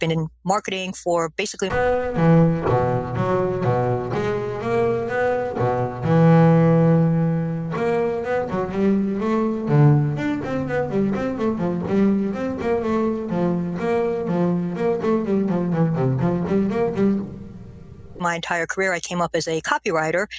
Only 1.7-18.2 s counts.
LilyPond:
\new Staff \with { instrumentName = "double bass" } { \time 4/4 \tempo 4 = 124 b4 e4 b,4 fis4 | b,4 gis4 ais4 b4 | b,4 e2.~ | e8 ais4 b8 fis8 g4 a8~ |
a8 d4 d'8 c'8 b8 g8 c'8 | a8 f8 g4 c'8 ais8 a4 | f4 ais4 f4 ais8 a8 | g8 f8 e8 c8 f8 g8 ais8 g8 | }